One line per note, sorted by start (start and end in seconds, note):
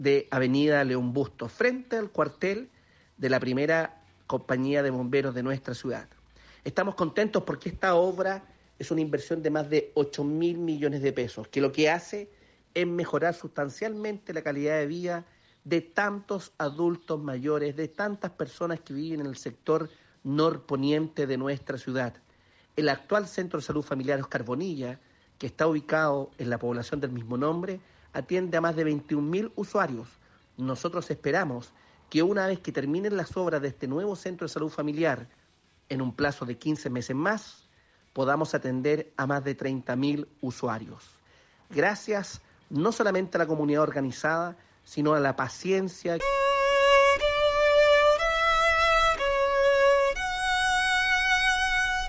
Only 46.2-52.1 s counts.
46.20 47.18 C#5
47.20 48.18 D5
48.18 49.16 E5
49.18 50.15 C#5
50.15 52.08 F#5